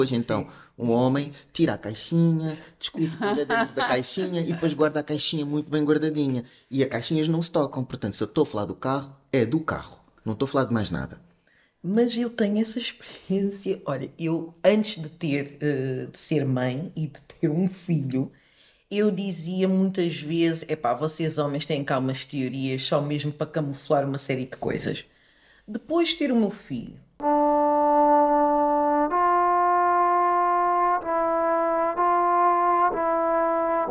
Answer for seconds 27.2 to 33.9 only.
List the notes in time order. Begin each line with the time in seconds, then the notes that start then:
27.20 D4
29.10 F4
31.01 E4
31.96 F4
32.93 E4